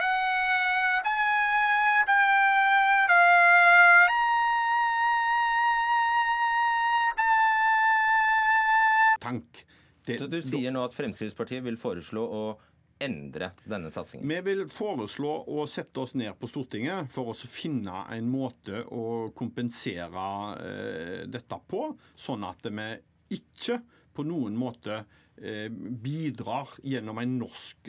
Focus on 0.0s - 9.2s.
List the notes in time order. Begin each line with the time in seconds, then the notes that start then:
0.00 F#5
1.04 G#5
2.06 G5
3.08 F5
4.08 A#5
7.16 A5